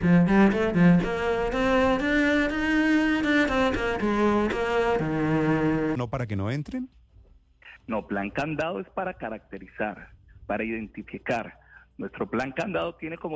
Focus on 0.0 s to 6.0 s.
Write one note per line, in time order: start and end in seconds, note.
0.02 0.27 F3
0.27 0.52 G3
0.52 0.74 A3
0.74 0.99 F3
1.03 1.52 A#3
1.52 2.00 C4
2.00 2.50 D4
2.50 3.24 D#4
3.24 3.48 D4
3.48 3.73 C4
3.74 3.99 A#3
4.00 4.50 G#3
4.51 4.99 A#3
4.99 5.95 D#3